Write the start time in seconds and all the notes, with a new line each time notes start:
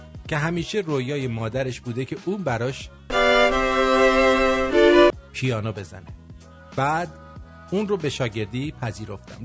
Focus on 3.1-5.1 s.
3.10 B3 G4 D5 F5
3.50 C4 C5 E5
4.70 D4 F4 A4 D5
4.91 B4